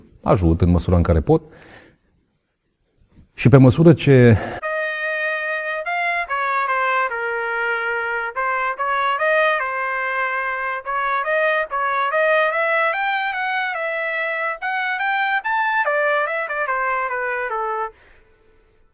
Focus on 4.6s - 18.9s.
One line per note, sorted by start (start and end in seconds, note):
4.62 5.85 D#5
5.85 6.26 F5
6.28 6.67 C#5
6.67 7.09 C5
7.10 8.35 A#4
8.35 8.76 C5
8.77 9.18 C#5
9.18 9.59 D#5
9.59 10.84 C5
10.84 11.23 C#5
11.23 11.65 D#5
11.70 12.11 C#5
12.11 12.51 D#5
12.51 12.93 E5
12.93 13.33 G5
13.33 13.74 F#5
13.74 14.57 E5
14.61 14.99 F#5
14.99 15.40 G5
15.44 15.85 A5
15.85 16.26 D5
16.27 16.47 E5
16.48 16.67 D5
16.67 17.09 C5
17.09 17.50 B4
17.50 17.91 A4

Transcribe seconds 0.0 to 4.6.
ajut în măsura în care pot. Și pe măsură ce